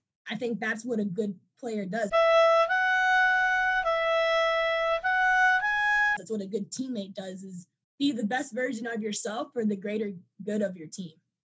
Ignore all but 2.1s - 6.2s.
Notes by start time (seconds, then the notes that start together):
2.11 E5
2.68 F#5
3.83 E5
5.03 F#5
5.60 G#5